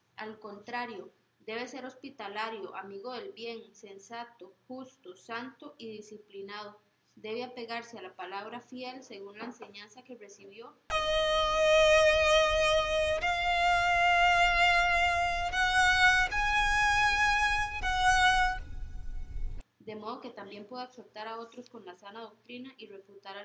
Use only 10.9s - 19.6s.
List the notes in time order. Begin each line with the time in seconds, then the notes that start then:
10.90 D#5
13.21 F5
15.51 F#5
16.31 G#5
17.81 F#5